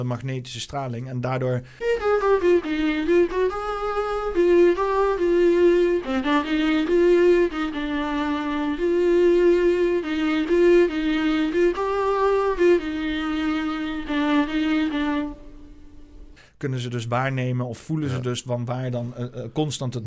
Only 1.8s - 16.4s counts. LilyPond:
\new Staff \with { instrumentName = "viola" } { \time 4/4 \tempo 4 = 142 ais'8 gis'8 g'8 f'8 dis'4 f'8 fis'8 | gis'2 f'4 g'4 | f'2 c'8 d'8 dis'4 | f'4. dis'8 d'2~ |
d'8 f'2. dis'8~ | dis'8 f'4 dis'4. f'8 g'8~ | g'4. f'8 dis'2~ | dis'4 d'4 dis'4 d'4 | }